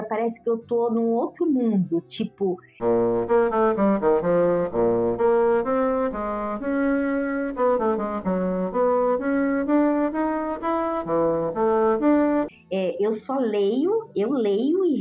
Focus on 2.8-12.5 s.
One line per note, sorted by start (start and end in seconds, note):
2.80 3.27 A#2
3.28 3.50 A#3
3.50 3.73 A3
3.76 4.00 G3
4.00 4.21 D#3
4.21 4.69 F3
4.72 5.17 A#2
5.17 5.64 A#3
5.64 6.11 C4
6.12 6.59 G#3
6.59 7.54 C#4
7.56 7.78 B3
7.78 7.97 A3
7.97 8.20 G#3
8.24 8.71 F#3
8.71 9.18 B3
9.18 9.65 C#4
9.66 10.12 D4
10.12 10.59 D#4
10.61 11.05 E4
11.05 11.52 E3
11.54 11.99 A3
11.99 12.46 D4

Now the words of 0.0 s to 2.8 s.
parece que eu tô num outro mundo. Tipo,